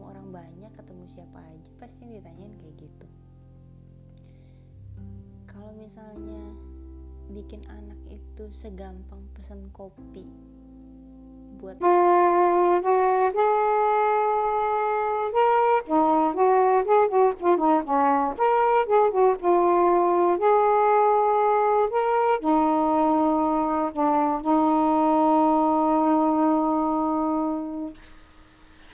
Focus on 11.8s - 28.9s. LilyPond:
\new Staff \with { instrumentName = "saxophone" } { \time 4/4 \tempo 4 = 119 f'2 fis'4 gis'4~ | gis'2. ais'4 | dis'4 fis'4 gis'8 fis'8 f'8 dis'8 | cis'4 ais'4 gis'8 fis'8 f'4~ |
f'4 gis'2. | ais'4 dis'2. | d'4 dis'2.~ | dis'1 | }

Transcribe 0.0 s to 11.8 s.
orang banyak ketemu siapa aja pasti ditanyain kayak gitu. Kalau misalnya bikin anak itu segampang pesan kopi buat